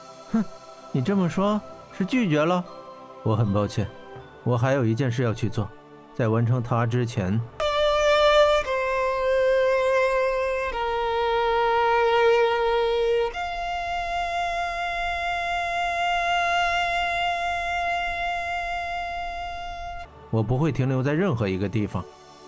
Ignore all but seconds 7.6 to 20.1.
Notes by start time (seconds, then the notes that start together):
7.60 D5
8.65 C5
10.71 A#4
13.33 F5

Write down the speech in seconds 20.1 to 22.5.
我不会停留在任何一个地方。”